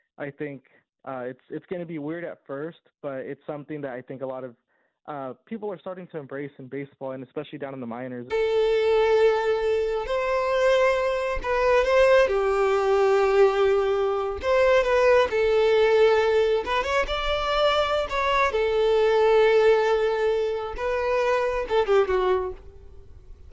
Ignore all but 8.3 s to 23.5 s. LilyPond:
\new Staff \with { instrumentName = "violin" } { \time 4/4 \tempo 4 = 135 a'1 | c''2. b'4 | c''4 g'2.~ | g'4.~ g'16 c''4 b'4 a'16~ |
a'2~ a'8. b'8 cis''8 d''16~ | d''2 cis''4 a'4~ | a'1 | b'2 a'8 g'8 fis'4 | }